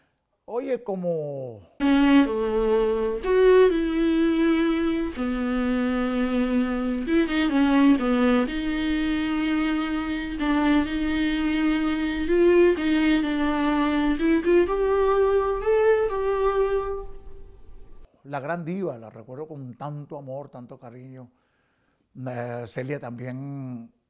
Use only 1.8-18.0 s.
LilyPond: \new Staff \with { instrumentName = "viola" } { \time 4/4 \tempo 4 = 126 cis'4 a2 fis'4 | e'2. b4~ | b2. e'8 dis'8 | cis'4 b4 dis'2~ |
dis'2 d'4 dis'4~ | dis'2 f'4 dis'4 | d'2 e'8 f'8 g'4~ | g'4 a'4 g'2 | }